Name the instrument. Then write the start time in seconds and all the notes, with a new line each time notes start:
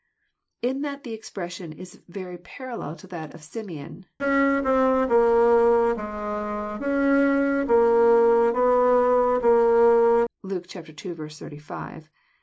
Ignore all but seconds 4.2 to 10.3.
bassoon
4.20 C#4
4.63 C4
5.09 A#3
5.96 G#3
6.79 C#4
7.67 A#3
8.53 B3
9.41 A#3